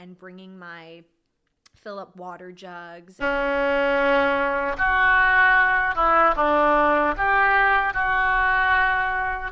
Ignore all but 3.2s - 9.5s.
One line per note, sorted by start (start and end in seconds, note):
3.20 4.76 C#4
4.77 5.95 F#4
5.95 6.34 E4
6.36 7.15 D4
7.17 7.93 G4
7.93 9.51 F#4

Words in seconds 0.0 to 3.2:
and bringing my fill up water jugs